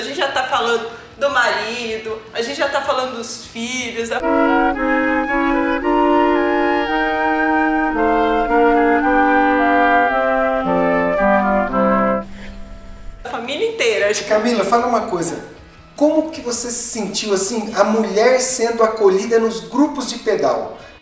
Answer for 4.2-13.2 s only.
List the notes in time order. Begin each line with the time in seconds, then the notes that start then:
4.20 C#4 E4 A#4 E5
4.47 F#5
4.73 C4 D#4 G#4 G#5
5.27 C#4 E4 C#5
5.53 B4
5.80 D4 F4 A#4 A#5
6.34 G#5
6.86 D#4 G5
7.93 A3 C5 F5
8.45 A#3 D4 A#4
8.74 G#4
9.01 B3 G4 G5
9.58 F5
10.08 C4 E5
10.64 F3 A4 D5
11.16 G3 B3 G4
11.42 F4
11.65 C3 G3 C5
11.71 E4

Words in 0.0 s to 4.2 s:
A gente já tá falando do marido, a gente já tá falando dos filhos, da